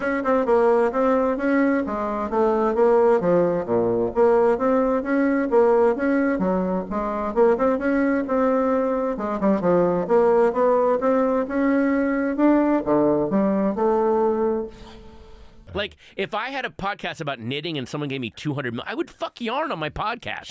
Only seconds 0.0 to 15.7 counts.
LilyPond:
\new Staff \with { instrumentName = "bassoon" } { \time 4/4 \tempo 4 = 131 cis'8 c'8 ais4 c'4 cis'4 | gis4 a4 ais4 f4 | ais,4 ais4 c'4 cis'4 | ais4 cis'4 fis4 gis4 |
ais8 c'8 cis'4 c'2 | gis8 g8 f4 ais4 b4 | c'4 cis'2 d'4 | d4 g4 a2 | }